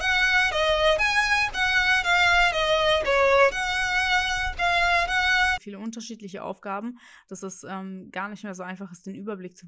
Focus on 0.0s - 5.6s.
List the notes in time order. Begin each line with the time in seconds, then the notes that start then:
0.00 F#5
0.51 D#5
0.98 G#5
1.53 F#5
2.03 F5
2.52 D#5
3.05 C#5
3.51 F#5
4.58 F5
5.07 F#5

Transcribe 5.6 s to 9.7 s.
viele unterschiedliche Aufgaben dass es ähm, gar nicht mehr so einfach ist den Überblick zu